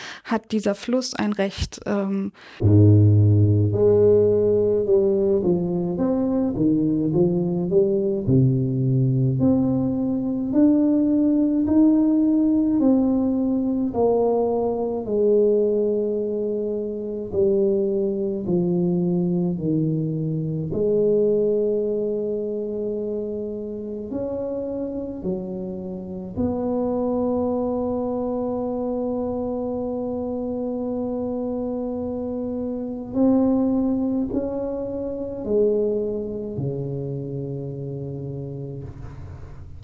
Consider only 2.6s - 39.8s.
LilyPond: \new Staff \with { instrumentName = "tuba" } { \time 4/4 \tempo 4 = 53 gis,4 gis4 g8 f8 c'8 dis8 | f8 g8 c4 c'4 d'4 | dis'4 c'4 ais4 gis4~ | gis4 g4 f4 dis4 |
gis2. cis'4 | fis4 b2.~ | b2. c'4 | cis'4 gis4 cis2 | }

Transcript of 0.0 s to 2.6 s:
Hat dieser Fluss ein Recht, ähm,